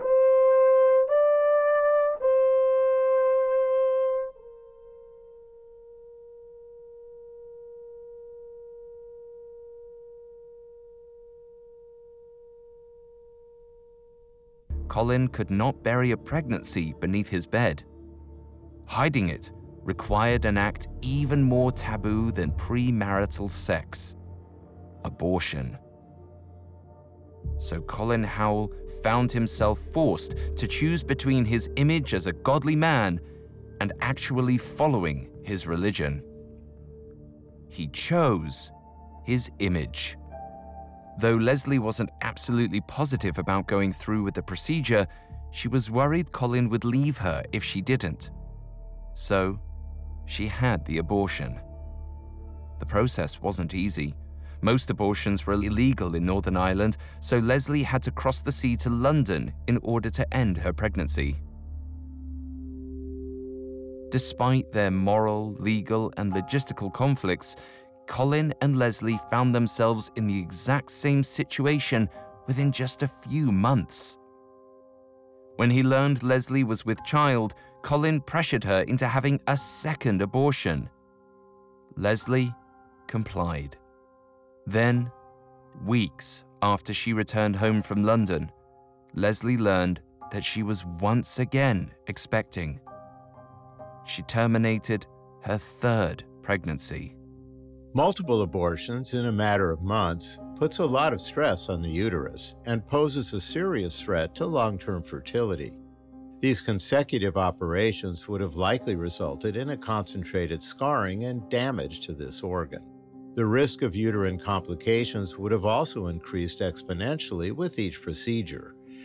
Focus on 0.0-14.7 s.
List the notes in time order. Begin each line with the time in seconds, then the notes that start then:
0.00 C5
1.08 D5
2.20 C5
4.35 A#4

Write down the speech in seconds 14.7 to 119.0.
Colin could not bury a pregnancy beneath his bed. Hiding it required an act even more taboo than premarital sex abortion. So Colin Howell found himself forced to choose between his image as a godly man and actually following his religion. He chose his image. Though Leslie wasn't absolutely positive about going through with the procedure, she was worried Colin would leave her if she didn't. So, she had the abortion. The process wasn't easy. Most abortions were illegal in Northern Ireland, so Leslie had to cross the sea to London in order to end her pregnancy. Despite their moral, legal, and logistical conflicts, Colin and Leslie found themselves in the exact same situation within just a few months. When he learned Leslie was with child, Colin pressured her into having a second abortion. Leslie complied. Then, weeks after she returned home from London, Leslie learned that she was once again expecting. She terminated her third pregnancy. Multiple abortions in a matter of months puts a lot of stress on the uterus and poses a serious threat to long term fertility. These consecutive operations would have likely resulted in a concentrated scarring and damage to this organ. The risk of uterine complications would have also increased exponentially with each procedure.